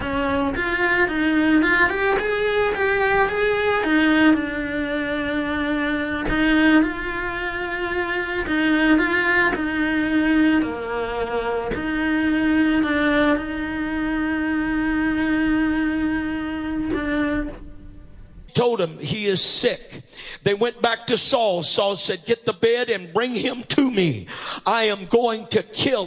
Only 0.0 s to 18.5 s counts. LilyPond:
\new Staff \with { instrumentName = "cello" } { \time 4/4 \tempo 4 = 110 cis'4 f'4 dis'4 f'8 g'8 | gis'4 g'4 gis'4 dis'4 | d'2.~ d'8 dis'8~ | dis'8 f'2. dis'8~ |
dis'8 f'4 dis'2 ais8~ | ais4. dis'2 d'8~ | d'8 dis'2.~ dis'8~ | dis'2. d'4 | }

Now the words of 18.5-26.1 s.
told him he is sick. They went back to Saul. Saul said, get the bed and bring him to me. I am going to kill